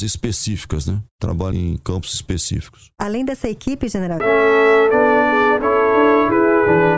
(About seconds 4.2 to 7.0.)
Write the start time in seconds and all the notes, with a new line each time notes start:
4.20 A3 C#4 A4 E5
4.90 B3 D4 D5
5.28 G#4
5.59 C#4 E4 A4 C#5
5.93 D4
6.27 E4 G#4 B4
6.65 E3 D4